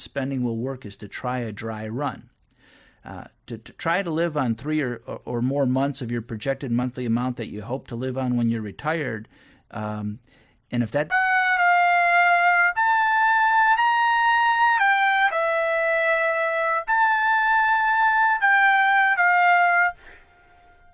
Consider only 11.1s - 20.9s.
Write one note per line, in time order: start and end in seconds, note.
11.10 11.58 F#5
11.58 12.73 F5
12.75 13.77 A5
13.77 14.79 A#5
14.79 15.30 G5
15.31 16.84 E5
16.87 18.41 A5
18.41 19.17 G5
19.17 19.93 F5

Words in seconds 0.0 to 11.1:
spending will work is to try a dry run. Uh, to, to, try to live on three or, or, more months of your projected monthly amount that you hope to live on when you're retired. Um, and if that